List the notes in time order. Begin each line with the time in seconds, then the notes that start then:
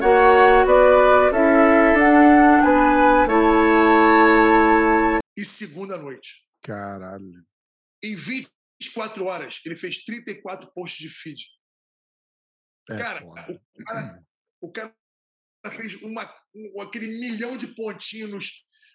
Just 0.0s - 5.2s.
0.00 A#3 F#4 C#5 F#5
0.65 B3 B4 D5
1.31 C#4 E4 A4 E5
1.93 D4 F#5
1.99 D4
2.62 B3 B4 G#5
3.25 A3 E4 C#5 A5